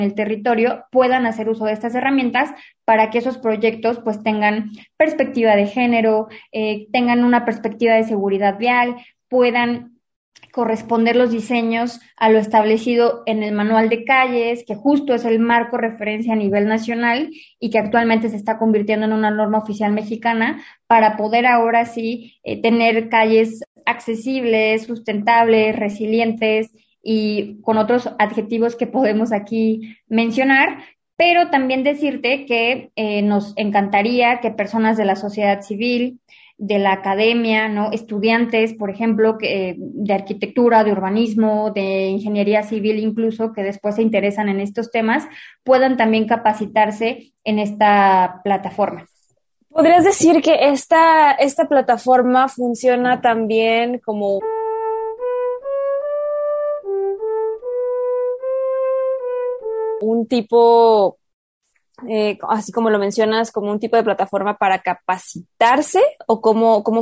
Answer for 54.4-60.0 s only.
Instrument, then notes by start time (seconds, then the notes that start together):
horn
54.40 A4
55.18 B4
55.61 C#5
56.01 D5
56.83 G4
57.18 A4
57.61 B4
58.39 C5
59.19 B4
59.61 A4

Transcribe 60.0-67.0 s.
un tipo eh, así como lo mencionas, como un tipo de plataforma para capacitarse o cómo, cómo